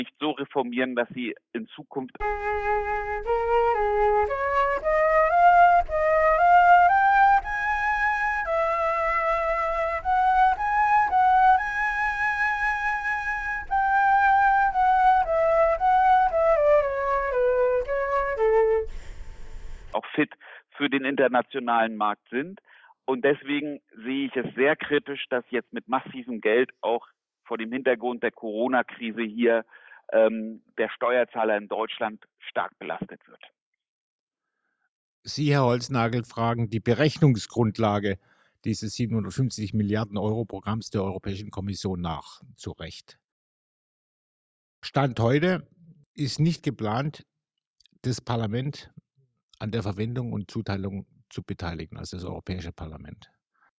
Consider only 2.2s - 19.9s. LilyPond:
\new Staff \with { instrumentName = "flute" } { \time 4/4 \tempo 4 = 115 gis'2 ais'4 gis'4 | cis''4 dis''4 f''4 dis''4 | f''4 g''4 gis''2 | e''2. fis''4 |
gis''4 fis''4 gis''2~ | gis''2 g''2 | fis''4 e''4 fis''4 e''8 d''8 | cis''4 b'4 cis''4 a'4 | }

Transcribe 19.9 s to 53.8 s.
auch fit für den internationalen Markt sind. Und deswegen sehe ich es sehr kritisch, dass jetzt mit massivem Geld auch vor dem Hintergrund der Corona-Krise hier ähm, der Steuerzahler in Deutschland stark belastet wird. Sie, Herr Holznagel, fragen die Berechnungsgrundlage dieses 750 Milliarden Euro Programms der Europäischen Kommission nach, zu Recht. Stand heute ist nicht geplant, das Parlament an der Verwendung und Zuteilung zu beteiligen, also das Europäische Parlament.